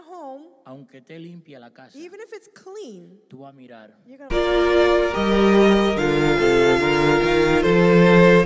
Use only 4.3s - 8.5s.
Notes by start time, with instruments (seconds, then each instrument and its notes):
4.30 cello A#3, viola F4, violin A#4 D5
5.11 cello G3, viola G4, violin D#5
5.96 cello D3, viola F4, violin F5
6.37 cello C3, violin A4
6.78 cello D3, violin A#4
7.23 cello D#3
7.62 cello F3, violin A4 C5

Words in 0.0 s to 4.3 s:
home, aunque esté limpia la casa, even if it's clean, tú vas a mirar, you're going